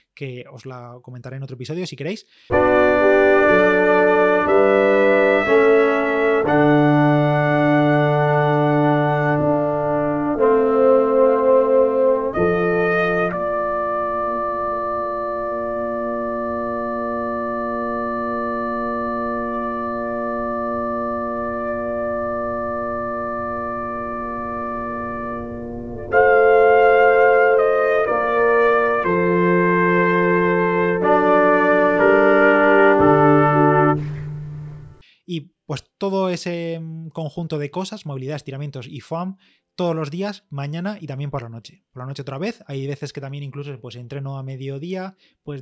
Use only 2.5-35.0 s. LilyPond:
<<
  \new Staff \with { instrumentName = "trumpet" } { \time 4/4 \tempo 4 = 61 d''2 e''2 | fis''2. f''4~ | f''2 dis''4 d''4~ | d''1~ |
d''1~ | d''1 | f''4. dis''8 d''4 c''4~ | c''4 d''4 ais'4 a'4 | }
  \new Staff \with { instrumentName = "horn" } { \time 4/4 fis'8 g'8 a'4 b'4 a'4~ | a'1 | c''2 a'4 ais'4~ | ais'1~ |
ais'1~ | ais'1 | c''2 ais'4 a'4~ | a'2~ a'8 g'4 fis'8 | }
  \new Staff \with { instrumentName = "trombone" } { \time 4/4 d'2. cis'4 | d'1 | c'2 f'2~ | f'1~ |
f'1~ | f'1~ | f'1~ | f'4 d'2. | }
  \new Staff \with { instrumentName = "tuba" } { \time 4/4 b4 fis4 g4 a4 | d2. d'4 | a2 f4 ais4~ | ais1~ |
ais1~ | ais1 | a2 ais4 f4~ | f4 fis4 g4 d4 | }
>>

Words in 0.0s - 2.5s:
que os la comentaré en otro episodio si queréis.